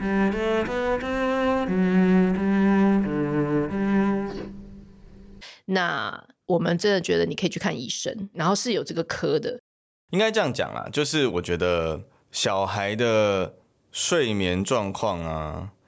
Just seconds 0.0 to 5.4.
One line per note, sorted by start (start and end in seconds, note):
0.00 0.32 G3
0.32 0.66 A3
0.66 1.00 B3
1.01 1.67 C4
1.67 2.34 F#3
2.36 3.03 G3
3.04 3.69 D3
3.69 4.36 G3